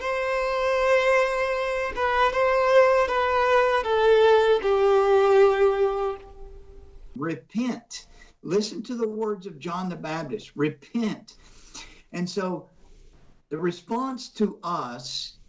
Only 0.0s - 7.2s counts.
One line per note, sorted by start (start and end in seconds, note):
0.00 1.92 C5
1.96 2.33 B4
2.33 3.07 C5
3.07 3.83 B4
3.83 4.60 A4
4.62 6.16 G4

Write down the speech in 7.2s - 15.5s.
repent. Listen to the words of John the Baptist, repent. And so the response to us